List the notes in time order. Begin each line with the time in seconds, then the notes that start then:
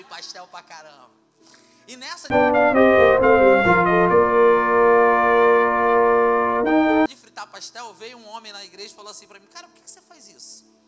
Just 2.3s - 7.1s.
2.30 B3 D4 D5 G5
2.53 F5
2.71 C4 G4 C5 D#5
2.98 A#3
3.19 A3 C4 F5
3.40 G3
3.64 F3 F4 A#4
3.85 A4 D#5
4.09 A#3 A#4 D5
6.63 D#4 G5
6.86 A4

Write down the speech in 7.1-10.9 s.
de fritar pastel, veio um homem na igreja e falou assim para mim: Cara, por que você faz isso?